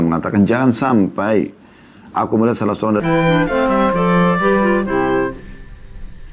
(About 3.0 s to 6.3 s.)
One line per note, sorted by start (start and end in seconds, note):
3.00 3.46 E3
3.00 3.23 E4
3.00 3.48 B4
3.00 3.46 G5
3.26 3.48 D4
3.46 3.68 A3
3.46 3.92 C4
3.46 4.38 C5
3.46 3.68 F5
3.68 3.91 G3
3.68 3.91 E5
3.92 4.39 F3
3.92 4.39 A4
3.92 4.85 D5
4.38 4.86 G3
4.38 4.60 G4
4.38 4.84 B4
4.60 4.84 F4
4.84 5.32 C3
4.84 5.31 E4
4.84 5.33 G4
4.84 5.31 C5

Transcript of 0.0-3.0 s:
mengatakan jangan sampai aku melihat salah seorang